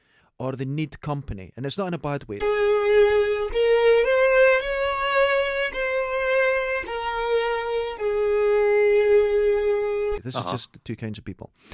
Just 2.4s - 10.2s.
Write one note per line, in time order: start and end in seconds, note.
2.40 3.49 G#4
3.52 4.05 A#4
4.05 4.60 C5
4.60 5.71 C#5
5.73 6.84 C5
6.86 7.97 A#4
7.97 10.18 G#4